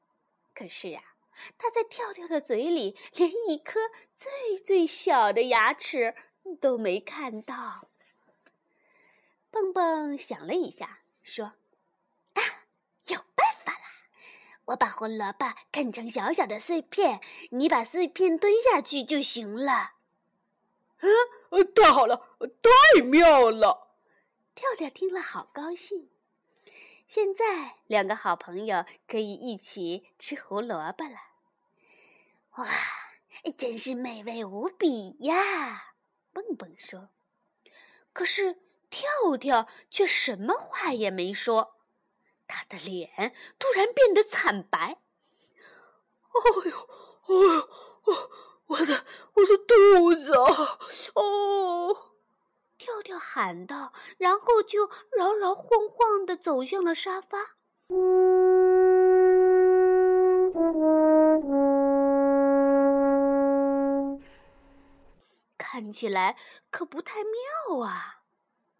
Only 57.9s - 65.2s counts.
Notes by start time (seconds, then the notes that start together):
57.90 F#4
60.54 E4
60.72 D#4
61.41 C#4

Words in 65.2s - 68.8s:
看起来可不太妙啊！